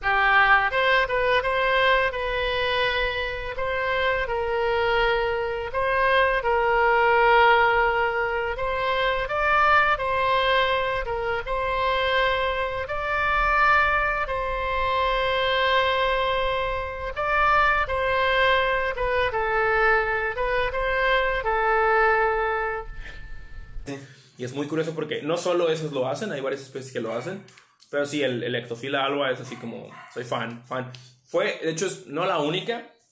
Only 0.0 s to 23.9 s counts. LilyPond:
\new Staff \with { instrumentName = "oboe" } { \time 4/4 \tempo 4 = 84 g'4 c''8 b'8 c''4 b'4~ | b'4 c''4 ais'2 | c''4 ais'2. | c''4 d''4 c''4. ais'8 |
c''2 d''2 | c''1 | d''4 c''4. b'8 a'4~ | a'8 b'8 c''4 a'2 | }